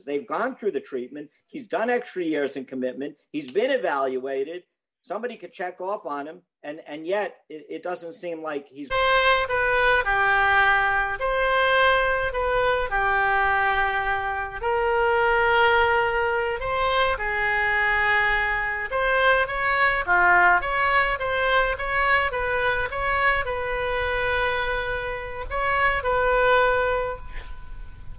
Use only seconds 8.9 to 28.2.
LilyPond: \new Staff \with { instrumentName = "oboe" } { \time 4/4 \tempo 4 = 105 c''4 b'4 g'2 | c''2 b'4 g'4~ | g'2 ais'2~ | ais'4. c''4 gis'4.~ |
gis'4. c''4 cis''4 f'8~ | f'8 cis''4 c''4 cis''4 b'8~ | b'8 cis''4 b'2~ b'8~ | b'4 cis''4 b'2 | }